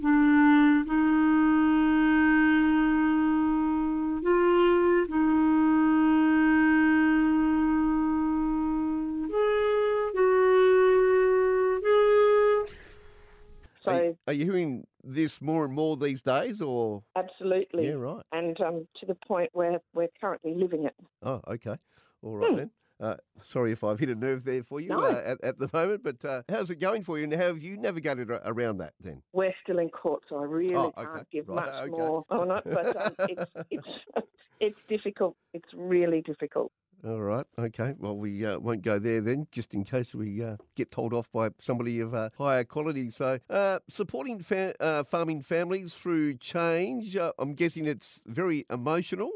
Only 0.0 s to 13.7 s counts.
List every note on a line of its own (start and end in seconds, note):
0.00 0.85 D4
0.85 4.22 D#4
4.22 5.06 F4
5.07 9.29 D#4
9.29 10.13 G#4
10.13 11.81 F#4
11.81 12.66 G#4